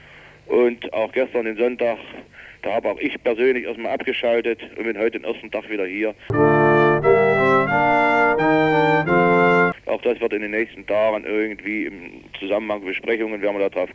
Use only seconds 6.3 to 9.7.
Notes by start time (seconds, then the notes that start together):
6.30 D3 A3 F4 D5
7.00 G3 A#3 G4 E5
7.36 C4
7.67 A#3 D4 A#4 F5
8.36 D#3 D#4 G5
8.71 D4
9.04 F3 C4 A4 F5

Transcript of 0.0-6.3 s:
und auch gestern den Sonntag da habe auch ich persönlich erstmal abgeschaltet und bin heute den ersten Tag wieder hier.